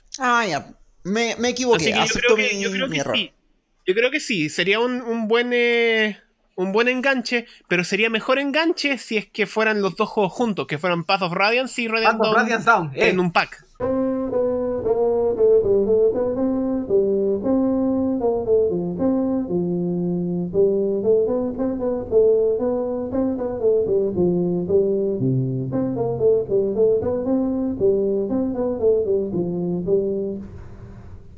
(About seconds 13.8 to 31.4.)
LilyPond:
\new Staff \with { instrumentName = "tuba" } { \time 4/4 \tempo 4 = 116 c'4 b4 ais4 a8 g8 | a8 b8 c'4 g4 c'4~ | c'8 ais8 a8 f8 c'4 f4~ | f4 g4 a8 b8 c'8 b8 |
a4 b4 c'8 b8 a8 g8 | f4 g4 c4 c'8 ais8 | a8 g8 a8 b8 c'4 g4 | c'8 b8 a8 g8 f4 g4 | }